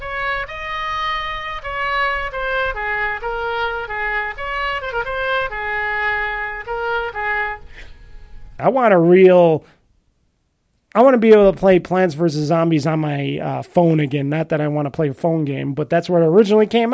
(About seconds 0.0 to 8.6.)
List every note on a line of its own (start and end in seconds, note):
0.00 0.46 C#5
0.47 1.62 D#5
1.62 2.31 C#5
2.32 2.74 C5
2.74 3.20 G#4
3.21 3.88 A#4
3.88 4.33 G#4
4.37 4.81 C#5
4.81 4.92 C5
4.92 5.04 A#4
5.04 5.50 C5
5.50 6.64 G#4
6.66 7.12 A#4
7.13 7.59 G#4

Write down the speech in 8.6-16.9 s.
I want a real. I want to be able to play Plants vs Zombies on my uh, phone again. Not that I want to play a phone game, but that's where it originally came